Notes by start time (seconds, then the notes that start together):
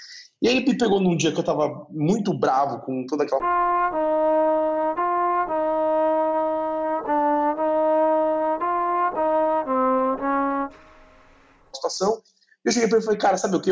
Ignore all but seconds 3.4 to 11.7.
3.40 F4
3.92 D#4
4.96 F4
5.47 D#4
7.06 D4
7.56 D#4
8.60 F4
9.15 D#4
9.65 C4
10.18 C#4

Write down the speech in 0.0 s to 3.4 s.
E aí ele me pegou num dia que eu tava muito bravo com toda aquela